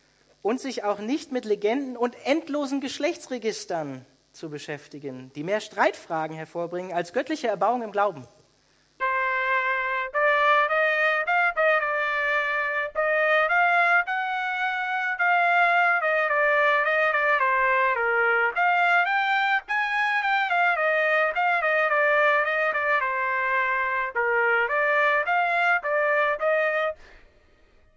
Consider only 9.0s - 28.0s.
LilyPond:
\new Staff \with { instrumentName = "trumpet" } { \time 4/4 \tempo 4 = 107 c''2 d''4 dis''4 | f''8 dis''8 d''2 dis''4 | f''4 fis''2 f''4~ | f''8 dis''8 d''4 dis''8 d''8 c''4 |
ais'4 f''4 g''4 gis''4 | g''8 f''8 dis''4 f''8 dis''8 d''4 | dis''8 d''8 c''2 ais'4 | d''4 f''4 d''4 dis''4 | }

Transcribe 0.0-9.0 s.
Und sich auch nicht mit Legenden und endlosen Geschlechtsregistern zu beschäftigen, die mehr Streitfragen hervorbringen als göttliche Erbauung im Glauben.